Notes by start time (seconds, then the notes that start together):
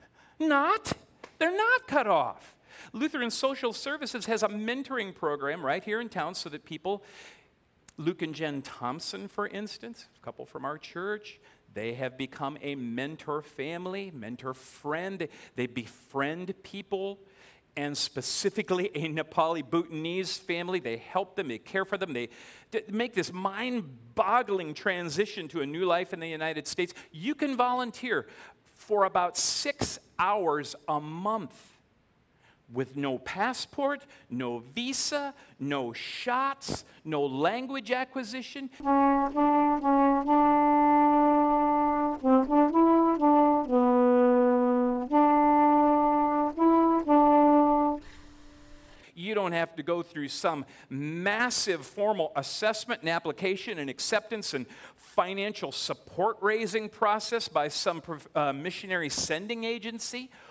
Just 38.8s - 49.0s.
38.80 C#4
39.32 D4
39.79 C#4
40.23 D4
42.20 C4
42.47 D4
42.70 E4
43.17 D4
43.65 B3
45.07 D4
46.54 E4
47.03 D4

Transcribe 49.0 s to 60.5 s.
You don't have to go through some massive formal assessment and application and acceptance and financial support raising process by some uh, missionary sending agency.